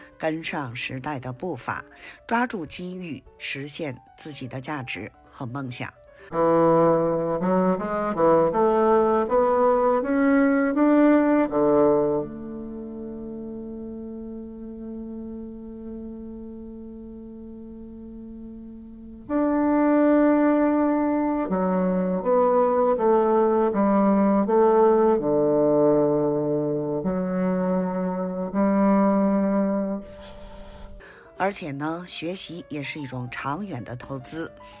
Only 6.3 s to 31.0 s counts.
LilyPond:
\new Staff \with { instrumentName = "bassoon" } { \time 4/4 \tempo 4 = 81 e4. fis8 gis8 e8 a4 | b4 cis'4 d'4 d4 | a1~ | a1~ |
a4. d'2~ d'8~ | d'8 fis4 b4 a4 g8~ | g8 a4 d2~ d8 | fis2 g2 | }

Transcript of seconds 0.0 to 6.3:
跟上时代的步伐，抓住机遇，实现自己的价值和梦想。